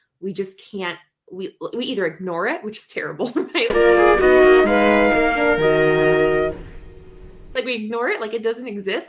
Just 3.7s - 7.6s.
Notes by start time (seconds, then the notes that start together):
3.70 A#3 F4 A#4 D5
3.97 G#4
4.18 B3 D#4 F#4 D#5
4.42 A#3
4.63 G#3 B4 F5
5.14 A#3 A#4
5.35 D4
5.57 D#3 F#4 D#5